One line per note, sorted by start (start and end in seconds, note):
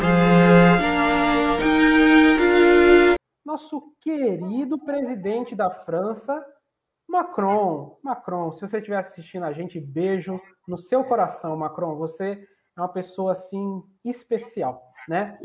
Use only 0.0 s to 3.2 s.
0.00 0.79 F3
0.00 0.79 G#4
0.00 0.79 C5
0.00 1.59 F5
0.79 1.58 A#3
0.79 1.58 D4
0.79 3.17 A#4
1.58 2.37 D#4
1.58 2.36 D#4
1.58 2.38 G5
2.36 3.15 D4
2.36 3.16 F4
2.36 3.17 F5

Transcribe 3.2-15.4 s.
nosso querido presidente da França, Macron. Macron, se você estiver assistindo a gente, beijo no seu coração, Macron. Você é uma pessoa assim especial né?